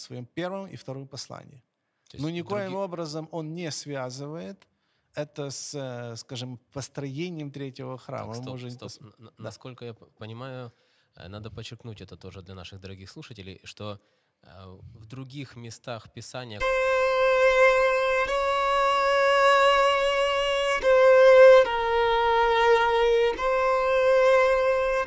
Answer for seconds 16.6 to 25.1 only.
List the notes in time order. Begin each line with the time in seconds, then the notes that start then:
16.60 C5
18.27 C#5
20.82 C5
21.64 A#4
23.37 C5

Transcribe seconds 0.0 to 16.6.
своем первом и втором послании. Но никоим другие... образом он не связывает это с, э, скажем, построением третьего храма. Так, стоп, Может... стоп. Да. Насколько я понимаю, Э, надо подчеркнуть это тоже для наших дорогих слушателей, что э, в других местах Писания,